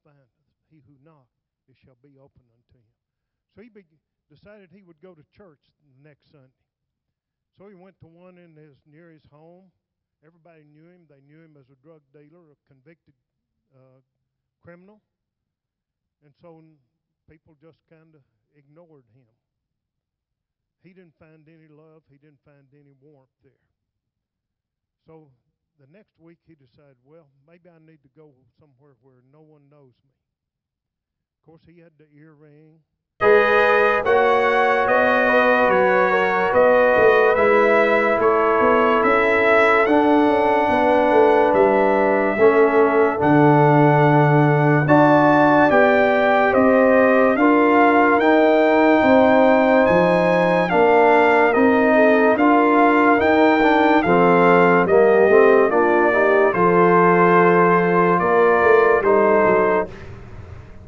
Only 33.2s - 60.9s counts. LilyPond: <<
  \new Staff \with { instrumentName = "trumpet" } { \time 4/4 \tempo 4 = 72 dis''4 fis''4 dis''4 cis''4 | dis''4 e''4 cis''4 e''4 | fis''2 e''2 | fis''2 a''4 g''4 |
dis''4 f''4 g''2 | gis''4 f''4 dis''4 f''4 | g''4 f''4 dis''4 d''4 | c''2 d''4 c''4 | }
  \new Staff \with { instrumentName = "horn" } { \time 4/4 b'4 cis''4. b'4 ais'8 | b'2 a'2~ | a'4 b'2 a'4~ | a'2 d''2 |
c''4 ais'2 c''4~ | c''4 ais'4. a'8 ais'4~ | ais'4 a'4 g'4 f'8 g'8 | a'2 ais'4 a'4 | }
  \new Staff \with { instrumentName = "trombone" } { \time 4/4 gis'4 fis'2.~ | fis'4 e'2. | d'2. cis'4 | d'2 fis'4 g'4~ |
g'4 f'4 dis'2~ | dis'4 d'4 dis'4 f'4 | dis'8 d'8 c'4 ais8 c'8 d'8 dis'8 | f'2. dis'4 | }
  \new Staff \with { instrumentName = "tuba" } { \time 4/4 gis4 ais4 b4 fis4 | b8 a8 gis4 a8 b8 cis'4 | d'8 cis'8 b8 a8 g4 a4 | d2 d'4 b4 |
c'4 d'4 dis'4 c'4 | f4 ais4 c'4 d'4 | dis'4 f4 g8 a8 ais4 | f2 ais8 a8 g8 fis8 | }
>>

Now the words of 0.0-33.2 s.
findeth. He who knocketh, it shall be open unto him. So he decided he would go to church next Sunday. So he went to one in his near his home. Everybody knew him. They knew him as a drug dealer, a convicted uh, criminal. And so people just kind of ignored him. He didn't find any love. He didn't find any warmth there. So the next week he decided, well, maybe I need to go somewhere where no one knows me. Of course, he had the earring,